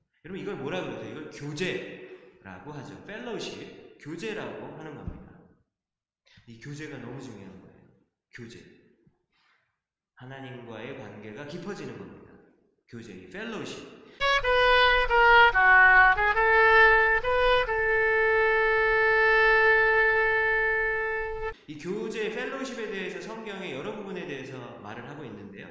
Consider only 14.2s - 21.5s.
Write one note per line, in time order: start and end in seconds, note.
14.20 14.40 C#5
14.43 15.08 B4
15.09 15.52 A#4
15.53 16.16 F#4
16.16 16.34 G#4
16.34 17.21 A4
17.23 17.66 B4
17.67 21.53 A4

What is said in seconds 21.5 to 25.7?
이 교제, 펠로우십에 대해서 성경의 여러 부분에 대해서 말을 하고 있는데요.